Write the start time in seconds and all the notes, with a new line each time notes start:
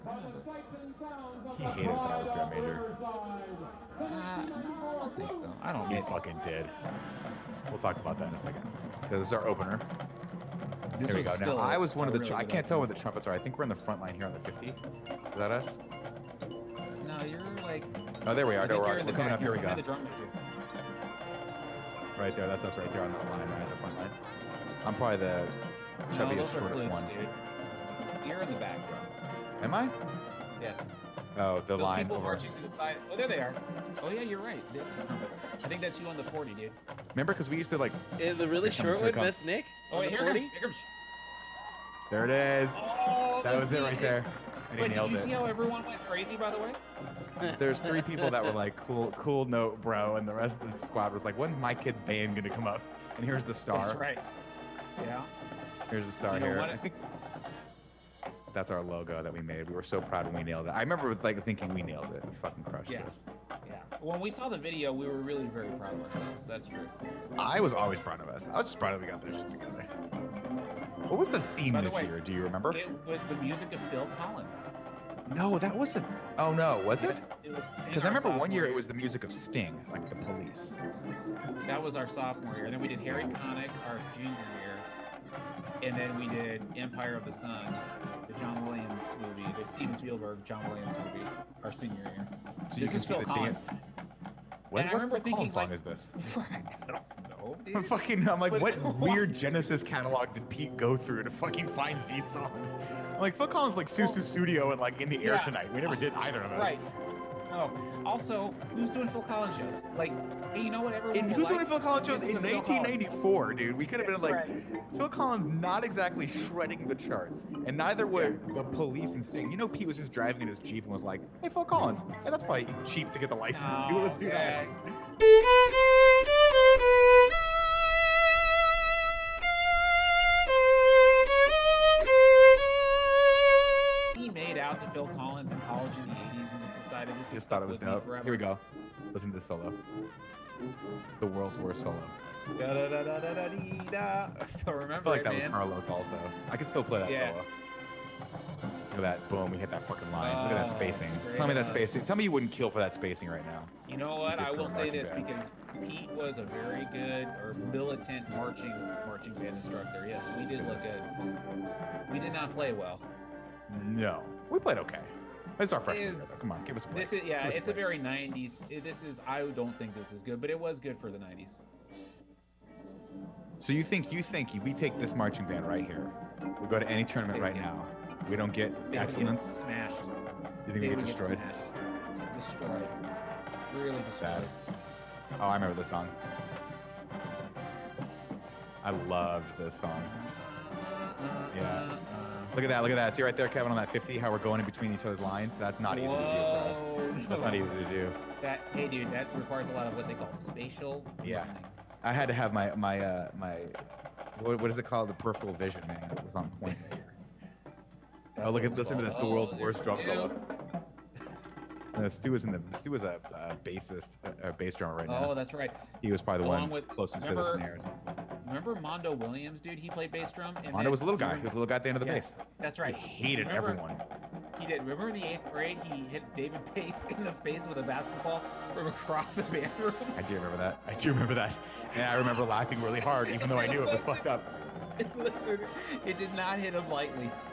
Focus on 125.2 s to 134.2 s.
125.20 A4
125.43 B4
125.71 C5
126.26 D5
126.51 C5
126.79 B4
127.30 E5
129.42 F5
130.47 C5
131.26 C#5
131.48 D#5
132.06 C5
132.57 C#5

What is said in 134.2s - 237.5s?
He made out to Phil Collins in college in the 80s and just decided this is Just thought it was stuck with me dope. Here we go. Listen to this solo. The world's worst solo. Da, da, da, da, da, da, da. I still I remember feel like it, that was. Carlos also. I could still play that Yeah. solo. Look at that. Boom. We hit that fucking line. Look at that Oh, spacing. Tell me that spacing. Tell me you wouldn't kill for that spacing right now. You know what? I will say this band. because Pete was a very good or militant marching marching band instructor. Yes, we did look good. We did not play well. No. We played okay. It's our freshman year, though. Come on, give us a break. This is yeah, it's a very 90s. This is I don't think this is good, but it was good for the 90s. So you think you think we take this marching band right here? We go to any tournament right now. We don't get They excellence. get smashed. You think They we get would get destroyed? smashed. Destroyed. Really destroyed. Sad. Oh, I remember this song. I loved this song. Yeah. Look at that. Look at that. See right there, Kevin, on that 50, how we're going in between each other's lines? That's not easy to do, bro. That's not easy to do. That hey dude, that requires a lot of what they call spatial Yeah. listening. I had to have my my uh my what, what is it called? The peripheral vision, man. It was on point oh, look at it's listen to this. The world's worst drum solo. And Stu was in the Stu was a, a bassist, a, a bass drummer right now. Oh, that's right. he was probably the along one with- closest to the remember- snares. Remember Mondo Williams, dude? He played bass drum. And Mondo was a little guy. He was a little guy at the end of the Yeah, bass. That's right. He hated Remember- everyone. He did. Remember in the eighth grade, he hit David Pace in the face with a basketball from across the band room. I do remember that. I do remember that. And I remember laughing really hard, even though I knew it was fucked up. Listen, it did not hit him lightly.